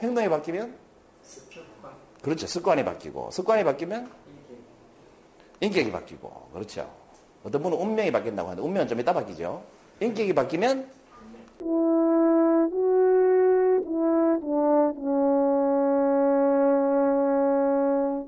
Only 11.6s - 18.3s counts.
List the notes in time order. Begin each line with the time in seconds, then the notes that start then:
11.60 E4
12.71 F#4
13.85 E4
14.41 D4
14.95 C#4